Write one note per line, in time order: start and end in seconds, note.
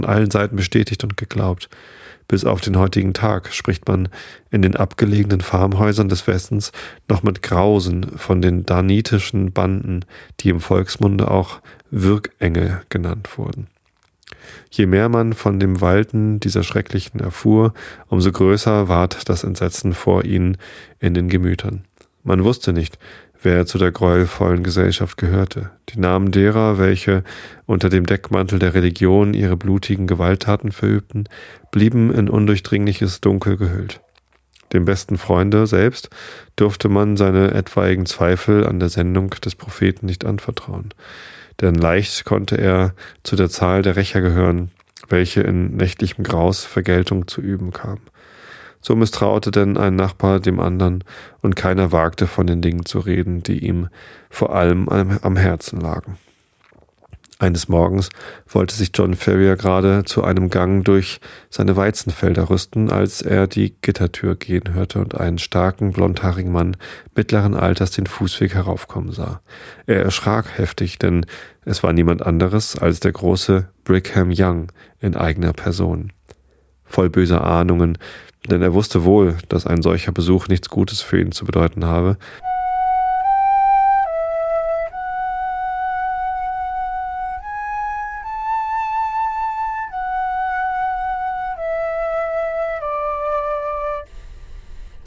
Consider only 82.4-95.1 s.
82.40 83.22 F#5
83.22 84.06 G5
84.06 84.89 E5
84.90 87.40 F#5
87.40 88.23 G#5
88.23 89.89 A5
89.89 91.56 F#5
91.56 92.80 E5
92.80 94.05 D5